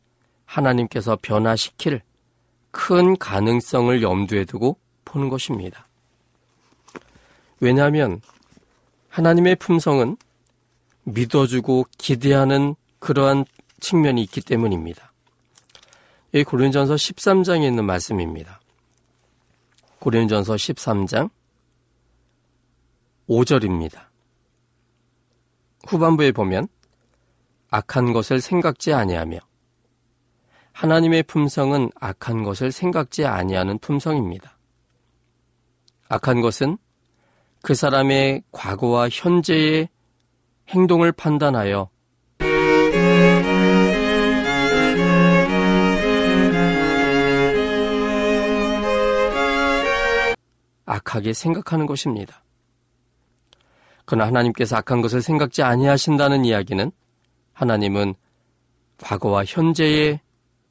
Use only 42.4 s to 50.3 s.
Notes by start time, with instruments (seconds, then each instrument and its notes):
42.40 cello D#3, viola D#4, violin F#4 A#4
42.90 cello F3, viola C#4, violin G#4 C#5
43.42 cello F#3, violin A#4 D#5
43.91 cello G#3, viola C4, violin G#4
44.43 cello C#3, viola C#4, violin F5
44.71 cello D#3, viola C4
44.94 cello F3, viola C#4, violin C#5
45.45 cello F#3, violin A#4 D#5
45.99 cello G#3, viola C4, violin G#4
46.24 cello F#3
46.51 cello F3, viola C#4, violin F5
46.73 cello D#3
47.02 cello C#3
47.52 cello G#3, viola C4, violin D#5
48.82 viola G#4, violin C5
49.30 cello C#4, violin C#5 F5
49.82 cello A#3, viola A#4, violin G5